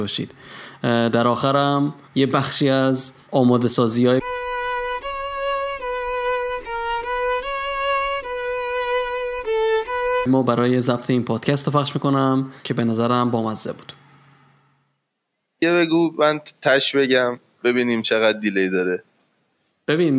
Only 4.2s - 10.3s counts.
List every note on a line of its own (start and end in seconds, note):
4.20 5.01 B4
5.01 5.80 C#5
5.80 6.61 B4
6.65 7.03 A#4
7.03 7.42 B4
7.42 8.22 C#5
8.22 9.44 B4
9.44 9.85 A4
9.86 10.26 B4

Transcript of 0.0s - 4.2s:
باشید. در آخرم یه بخشی از آماده سازی های